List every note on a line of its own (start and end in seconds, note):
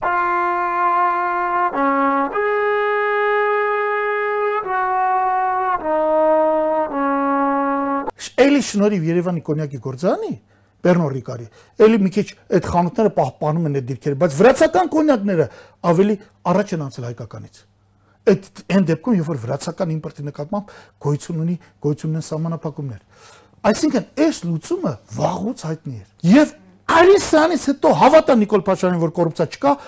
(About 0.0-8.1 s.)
0.03 1.73 F4
1.73 2.31 C#4
2.32 4.63 G#4
4.63 5.78 F#4
5.80 6.90 D#4
6.90 8.05 C#4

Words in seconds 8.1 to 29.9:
էլի շնորհիվ Երևանի կոնյակի գործանի, Պերնո Ռիկարի, էլի մի քիչ այդ խանութները պահպանում են այդ դիրքերը, բայց վրացական կոնյակները ավելի առաջ են անցել հայկականից։ Այդ այն դեպքում, երբ որ վրացական իմպորտի նկատմամբ գոյություն ունի, գոյություն ունեն սահմանափակումներ։ Այսինքն այս լուծումը վաղուց հայտնի էր։ Եվ Արիսյանից հետո հավատա Նիկոլ Փաշյանին, որ կոռուպցիա չկա,